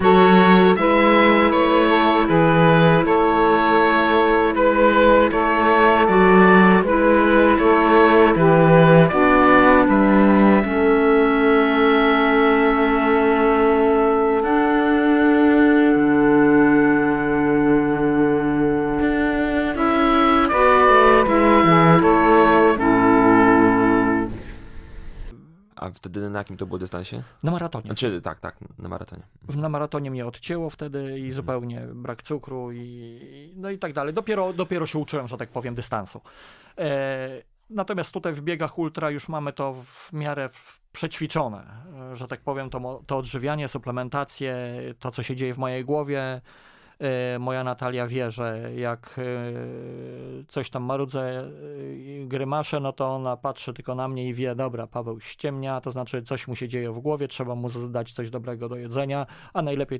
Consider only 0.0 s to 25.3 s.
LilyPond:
<<
  \new Staff \with { instrumentName = "oboe" } { \time 4/4 \tempo 4 = 79 cis''4 e''4 cis''4 b'4 | cis''2 b'4 cis''4 | d''4 b'4 cis''4 b'4 | d''4 e''2.~ |
e''2. fis''4~ | fis''1~ | fis''2 e''4 d''4 | e''4 cis''4 a'2 | }
  \new Staff \with { instrumentName = "saxophone" } { \time 4/4 a'4 b'4. a'8 gis'4 | a'2 b'4 a'4~ | a'4 b'4 a'4 g'4 | fis'4 b'4 a'2~ |
a'1~ | a'1~ | a'2. b'4~ | b'8 gis'8 a'4 e'2 | }
  \new Staff \with { instrumentName = "clarinet" } { \time 4/4 fis'4 e'2.~ | e'1 | fis'4 e'2. | d'2 cis'2~ |
cis'2. d'4~ | d'1~ | d'2 e'4 fis'4 | e'2 cis'2 | }
  \new Staff \with { instrumentName = "cello" } { \time 4/4 fis4 gis4 a4 e4 | a2 gis4 a4 | fis4 gis4 a4 e4 | b4 g4 a2~ |
a2. d'4~ | d'4 d2.~ | d4 d'4 cis'4 b8 a8 | gis8 e8 a4 a,2 | }
>>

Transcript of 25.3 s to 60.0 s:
y, A wtedy na jakim to było dystansie? na maratonie. Znaczy, tak, tak, na maratonie. Na maratonie mnie odcięło wtedy Mhm. i zupełnie brak cukru i, i no i tak dalej. Dopiero, dopiero się uczyłem, że tak powiem, dystansu. E, natomiast tutaj w biegach ultra już mamy to w miarę przećwiczone, że tak powiem, to, to odżywianie, suplementację, to co się dzieje w mojej głowie. E, moja Natalia wie, że jak e, coś tam marudzę, e, grymaszę, no to ona patrzy tylko na mnie i wie, dobra, Paweł ściemnia, to znaczy coś mu się dzieje w głowie, trzeba mu dać coś dobrego do jedzenia, a najlepiej